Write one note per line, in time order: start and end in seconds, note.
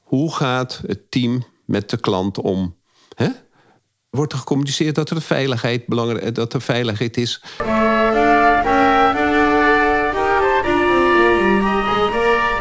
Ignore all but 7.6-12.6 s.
7.60 8.13 A3
7.60 8.60 A4
7.60 8.13 C#5
7.60 8.13 E5
8.13 8.63 D4
8.13 8.62 D5
8.13 8.63 F5
8.63 9.12 C#4
8.63 9.13 A#4
8.63 9.16 E5
8.63 9.12 G5
9.12 10.12 D4
9.12 10.11 A4
9.12 10.16 D5
9.12 10.12 F#5
10.11 10.62 D#4
10.11 10.61 G4
10.11 10.41 A#4
10.11 10.39 G5
10.39 10.63 C5
10.39 10.62 A5
10.62 10.88 D4
10.62 11.60 F4
10.62 11.63 D5
10.62 12.61 A#5
10.88 11.13 C4
11.15 11.37 A#3
11.37 11.87 G3
11.60 11.85 G4
11.60 12.11 D#5
11.86 12.12 G#3
11.86 12.11 G#4
12.11 12.61 A#3
12.11 12.61 A#4
12.11 12.61 D5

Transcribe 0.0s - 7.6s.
Hoe gaat het team met de klant om? Hè? Wordt er gecommuniceerd dat er veiligheid, belangrijk, dat er veiligheid is?